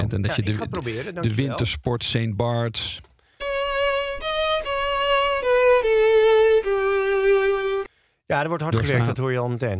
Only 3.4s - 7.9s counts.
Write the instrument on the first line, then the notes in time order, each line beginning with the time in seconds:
violin
3.40 C#5
4.21 D#5
4.64 C#5
5.42 B4
5.82 A4
6.63 G4